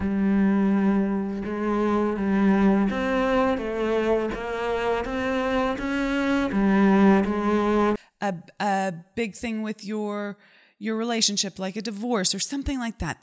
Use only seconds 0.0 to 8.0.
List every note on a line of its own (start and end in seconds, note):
0.00 1.43 G3
1.45 2.16 G#3
2.16 2.88 G3
2.90 3.57 C4
3.57 4.29 A3
4.34 5.04 A#3
5.04 5.77 C4
5.78 6.50 C#4
6.52 7.24 G3
7.25 7.96 G#3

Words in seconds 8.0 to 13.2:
a, a big thing with your your relationship like a divorce or something like that.